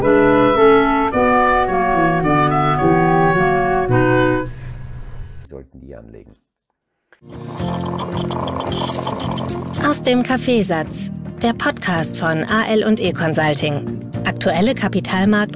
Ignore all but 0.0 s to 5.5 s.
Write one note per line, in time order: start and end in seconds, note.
0.00 0.56 G#3
0.00 0.54 D4
0.00 0.56 B4
0.00 1.11 E5
0.54 1.11 A3
0.54 1.10 C#4
0.54 1.11 A4
1.11 1.68 B3
1.11 2.78 F#4
1.11 1.67 D5
1.67 1.94 F#3
1.67 2.23 A#3
1.67 2.22 C#5
1.94 2.21 E3
2.21 2.77 D3
2.21 3.35 B3
2.21 2.50 D5
2.50 2.77 E5
2.77 3.33 E3
2.77 3.33 G4
2.77 3.88 C#5
3.33 3.87 F#3
3.33 3.88 A#3
3.33 4.44 F#4
3.87 4.43 B2
3.87 4.43 D#4
3.87 4.45 B4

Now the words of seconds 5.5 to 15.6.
sollten die anlegen? Aus dem Kaffeesatz, der Podcast von AL und E Consulting. Aktuelle Kapitalmarkt-